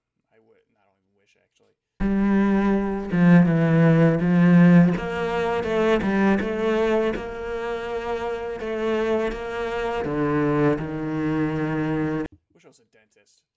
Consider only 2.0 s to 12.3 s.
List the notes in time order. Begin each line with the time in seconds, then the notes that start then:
2.00 G3
3.12 F3
3.46 E3
4.20 F3
4.97 A#3
5.63 A3
6.02 G3
6.40 A3
7.15 A#3
8.60 A3
9.31 A#3
10.05 D3
10.78 D#3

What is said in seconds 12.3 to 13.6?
Wish I was a dentist.